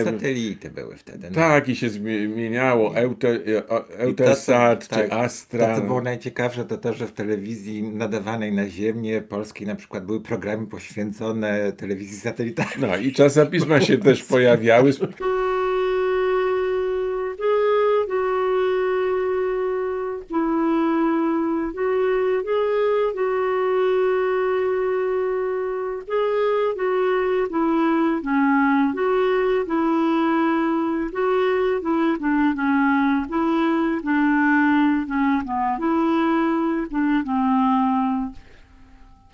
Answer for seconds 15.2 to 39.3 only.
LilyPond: \new Staff \with { instrumentName = "clarinet" } { \time 4/4 \tempo 4 = 83 fis'2. gis'4 | fis'2. e'4~ | e'4 fis'4 gis'4 fis'4~ | fis'2. gis'4 |
fis'4 e'4 cis'4 fis'4 | e'2 fis'4 e'8 d'8 | cis'4 e'4 d'4. cis'8 | b8 e'4. d'8 c'4. | }